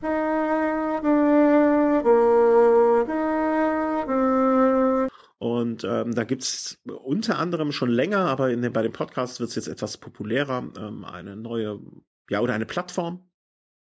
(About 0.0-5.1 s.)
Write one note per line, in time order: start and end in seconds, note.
0.02 1.02 D#4
1.02 2.03 D4
2.03 3.05 A#3
3.06 4.07 D#4
4.07 5.08 C4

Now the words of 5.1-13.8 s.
und ähm, da gibt's unter anderem schon länger, aber in den, bei den Podcasts wird's jetzt etwas populärer, ähm, eine neue, ja, oder eine Plattform,